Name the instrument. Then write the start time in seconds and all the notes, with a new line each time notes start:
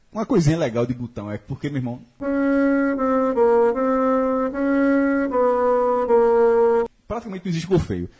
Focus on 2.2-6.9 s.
bassoon
2.20 C#4
2.97 C4
3.34 A#3
3.73 C4
4.51 C#4
5.30 B3
6.06 A#3